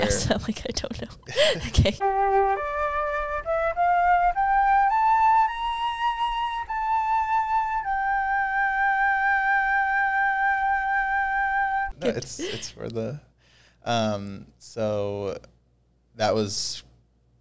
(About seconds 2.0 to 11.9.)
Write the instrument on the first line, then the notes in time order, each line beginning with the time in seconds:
flute
2.00 G4
2.56 D5
3.44 E5
3.75 F5
4.34 G5
4.89 A5
5.47 A#5
6.67 A5
7.84 G5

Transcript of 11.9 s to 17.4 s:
no, good. it's it's for the. Um. So, that was.